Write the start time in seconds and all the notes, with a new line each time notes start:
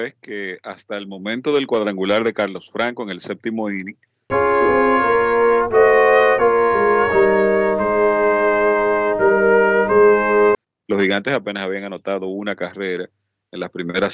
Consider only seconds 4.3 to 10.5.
4.30 C#4 F4 G#4 C#5
4.68 C4
5.00 A#3 A#4
5.70 A3 F#4 C5 D#5
6.38 A#3 F4 A#4 C#5
6.73 G#3
7.10 G3 D#4
7.78 G#3 G#4 C5
9.18 G3 A#4
9.86 G#3 G#4 C5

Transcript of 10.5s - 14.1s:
los gigantes apenas habían anotado una carrera en las primeras